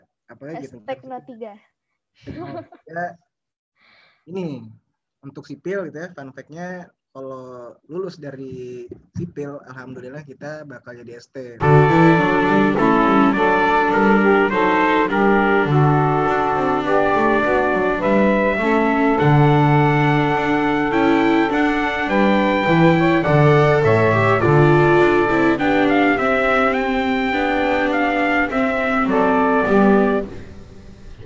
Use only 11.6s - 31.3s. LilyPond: <<
  \new Staff \with { instrumentName = "trumpet" } { \time 4/4 \tempo 4 = 103 d''2 a'4 d''4 | ais'4 c''4 ais'4 a'4~ | a'4 d''2 e''4~ | e''4 fis''2. |
g''4 fis''4 g''2 | fis''4 e''4 d''2 | g''8 f''8 e''4 g''2 | f''4 e''4 d''2 | }
  \new Staff \with { instrumentName = "saxophone" } { \time 4/4 a'2 e'4 a'4~ | a'8 g'8 a'4 g'4 fis'4~ | fis'4 g'4 fis'4 b'4 | a'1~ |
a'2 b'4. cis''8 | d''4 cis''4 a'2 | g'1~ | g'2 a'4 g'4 | }
  \new Staff \with { instrumentName = "viola" } { \time 4/4 fis'8 e'8 d'4 cis'4 d'4~ | d'4 dis'4 d'2~ | d'1 | cis'4 d'2. |
e'4 d'2 e'4 | a'4. g'8 f'4. e'8 | d'4 c'2 d'4~ | d'4 c'2 b4 | }
  \new Staff \with { instrumentName = "double bass" } { \time 4/4 d8 e8 fis8 g8 a8 g8 fis4 | g4 fis4 g4 d4 | d'8 c'8 b8 a8 b8 fis8 g4 | a4 d2 d'4 |
cis'4 d'4 g4 e4 | d4 a,4 d4 d'8 c'8 | b4 c'2 b4~ | b4 c'4 fis4 g4 | }
>>